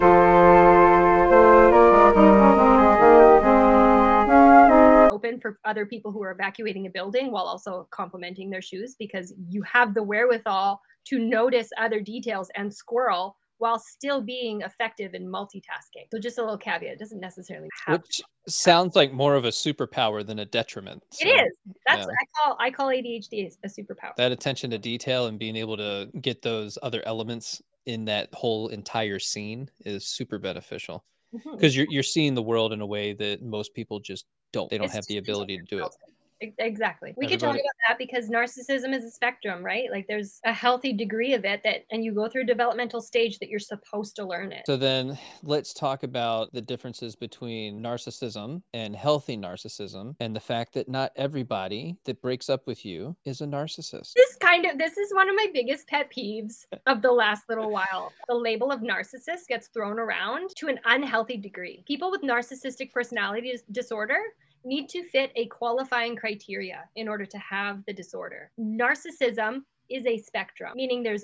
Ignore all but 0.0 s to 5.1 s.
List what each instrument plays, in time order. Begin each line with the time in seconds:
0.00 bassoon F3, saxophone F4, flute A4 C5
1.29 bassoon A3, flute C5
1.70 bassoon A#3, flute A#4 D5
1.91 bassoon G#3
2.13 bassoon G3, saxophone D#4, flute D#5
2.35 saxophone C#4
2.55 bassoon G#3, saxophone C4
2.77 flute G#4
2.96 bassoon D#3, saxophone A#3
3.19 flute G4
3.41 bassoon G#3, saxophone C4, flute G#4
4.24 saxophone C#4, bassoon C#4, flute F5
4.66 bassoon C4, saxophone D#4, flute D#5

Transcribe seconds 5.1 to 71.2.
open for other people who are evacuating a building while also complimenting their shoes because you have the wherewithal to notice other details and squirrel while still being effective in multitasking. So just a little caveat, it doesn't necessarily have which sounds like more of a superpower than a detriment it so- is. That's yeah. I call I call ADHD a superpower. that attention to detail and being able to get those other elements in that whole entire scene is super beneficial mm-hmm. because you're you're seeing the world in a way that most people just don't. They don't It's have the ability to do it. Ex- Exactly. We could talk about that because narcissism is a spectrum, right? Like there's a healthy degree of it that and you go through a developmental stage that you're supposed to learn it. So then let's talk about the differences between narcissism and healthy narcissism and the fact that not everybody that breaks up with you is a narcissist. this kind of this is one of my biggest pet peeves of the last little while the label of narcissist gets thrown around to an unhealthy degree people with narcissistic personality disorder need to fit a qualifying criteria in order to have the disorder. Narcissism is a spectrum, meaning there's